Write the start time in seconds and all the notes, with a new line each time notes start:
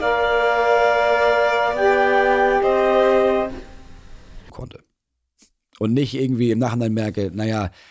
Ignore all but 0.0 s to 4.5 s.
0.00 A#3 A#4 D5 F5
1.72 B3 G4 G5
2.62 C4 C5 D#5